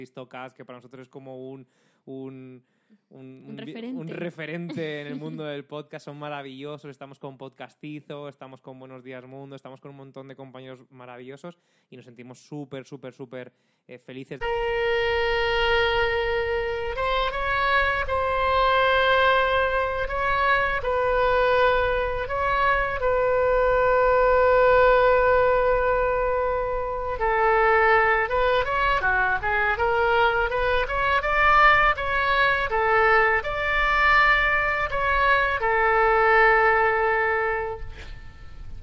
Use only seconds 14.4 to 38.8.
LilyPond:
\new Staff \with { instrumentName = "oboe" } { \time 4/4 \tempo 4 = 82 ais'2.~ ais'8 c''8 | cis''4 c''2~ c''8. cis''16~ | cis''8. b'2 cis''4 b'16~ | b'1~ |
b'4. a'4. b'8 cis''8 | fis'8 gis'8 ais'4 b'8 cis''8 d''4 | cis''4 a'4 d''2 | cis''4 a'2. | }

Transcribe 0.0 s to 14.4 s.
de Histocast, que para nosotros es como un, un, un, referente. un, referente. en el mundo del podcast. Son maravillosos. Estamos con Podcastizo, estamos con Buenos Días Mundo, estamos con un montón de compañeros maravillosos y nos sentimos súper, súper, súper eh, felices